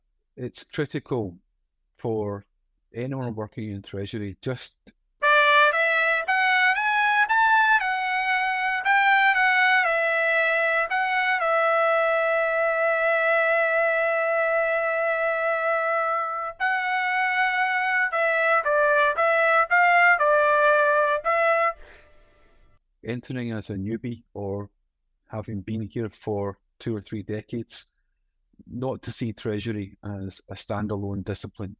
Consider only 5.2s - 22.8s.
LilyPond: \new Staff \with { instrumentName = "trumpet" } { \time 4/4 \tempo 4 = 116 d''4 e''4 fis''4 gis''4 | a''4 fis''2 g''4 | fis''4 e''2 fis''4 | e''1~ |
e''1~ | e''2 fis''2~ | fis''4 e''4 d''4 e''4 | f''4 d''2 e''4 | }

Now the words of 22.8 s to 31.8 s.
entering as a newbie or having been here for two or three decades, not to see Treasury as a standalone discipline.